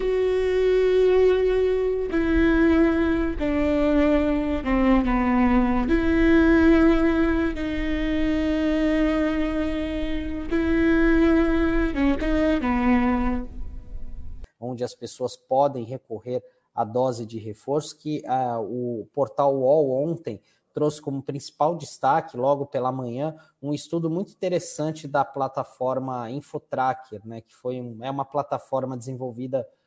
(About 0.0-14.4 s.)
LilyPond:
\new Staff \with { instrumentName = "viola" } { \time 4/4 \tempo 4 = 143 fis'1~ | fis'4 e'2. | d'2. c'4 | b2 e'2~ |
e'2 dis'2~ | dis'1~ | dis'4 e'2.~ | e'8 cis'8 dis'4 b2 | }